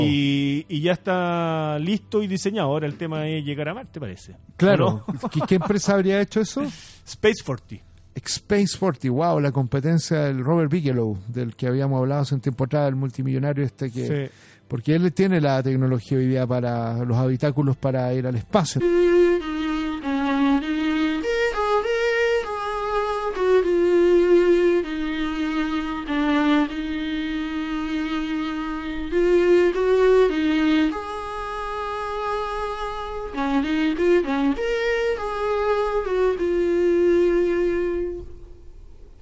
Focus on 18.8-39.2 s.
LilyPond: \new Staff \with { instrumentName = "viola" } { \time 4/4 \tempo 4 = 99 f'4 dis'4 cis'4 dis'4 | ais'8 gis'8 ais'4 gis'4. fis'8 | f'2 dis'2 | d'4 dis'2.~ |
dis'4 f'4 fis'4 dis'4 | gis'1 | cis'8 dis'8 f'8 cis'8 ais'4 gis'4~ | gis'8 fis'8 f'2. | }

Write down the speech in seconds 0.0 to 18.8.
Y, y ya está listo y diseñado. Ahora el tema es llegar a Marte, parece. claro, ¿O no? ¿Qué, qué empresa habría hecho eso? Space 40. Space 40, wow, la competencia del Robert Bigelow, del que habíamos hablado hace un tiempo atrás, el multimillonario este que... Sí. Porque él tiene la tecnología hoy día para los habitáculos para ir al espacio.